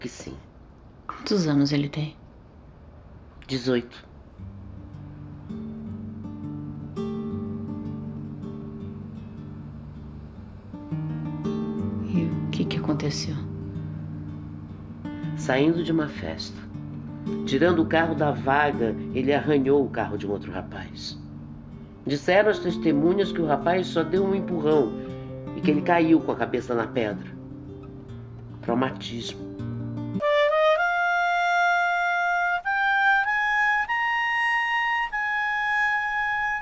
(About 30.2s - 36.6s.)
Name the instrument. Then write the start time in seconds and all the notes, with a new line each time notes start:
clarinet
30.20 D5
30.49 D#5
30.76 F5
32.64 G5
33.24 G#5
33.87 A#5
35.11 G#5